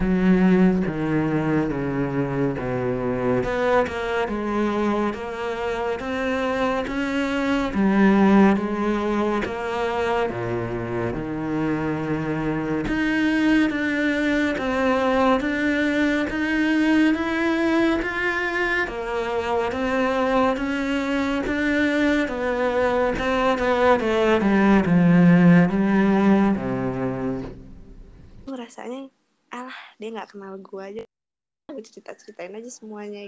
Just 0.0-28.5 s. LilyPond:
\new Staff \with { instrumentName = "cello" } { \time 4/4 \tempo 4 = 70 fis4 dis4 cis4 b,4 | b8 ais8 gis4 ais4 c'4 | cis'4 g4 gis4 ais4 | ais,4 dis2 dis'4 |
d'4 c'4 d'4 dis'4 | e'4 f'4 ais4 c'4 | cis'4 d'4 b4 c'8 b8 | a8 g8 f4 g4 c4 | }